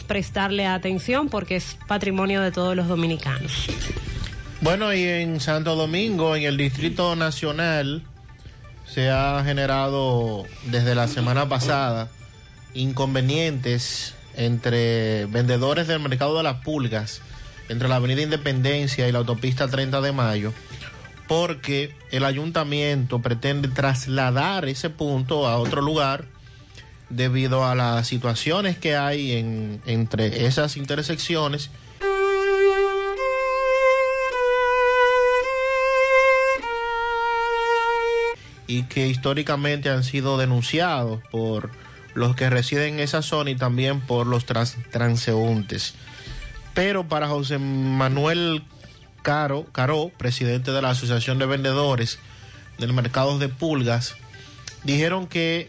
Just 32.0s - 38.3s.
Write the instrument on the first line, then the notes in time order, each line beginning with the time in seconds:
violin
32.01 G4
33.16 C5
34.31 B4
35.42 C5
36.61 A#4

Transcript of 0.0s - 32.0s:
prestarle atención porque es patrimonio de todos los dominicanos. Bueno, y en Santo Domingo, en el Distrito Nacional, se ha generado desde la semana pasada inconvenientes entre vendedores del mercado de las pulgas, entre la Avenida Independencia y la autopista 30 de Mayo, porque el ayuntamiento pretende trasladar ese punto a otro lugar debido a las situaciones que hay en, entre esas intersecciones